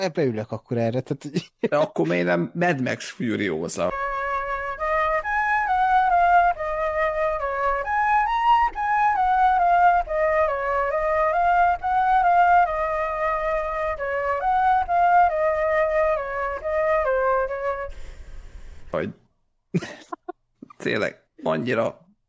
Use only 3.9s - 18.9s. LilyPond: \new Staff \with { instrumentName = "flute" } { \time 4/4 \tempo 4 = 137 cis''2 dis''4 gis''4 | fis''4 f''4 dis''2 | cis''4 gis''4 ais''4 gis''4 | fis''4 f''4 dis''4 cis''4 |
dis''4 f''4 fis''4 f''4 | dis''2. cis''4 | fis''4 f''4 dis''2 | cis''4 dis''4 c''4 cis''4 | }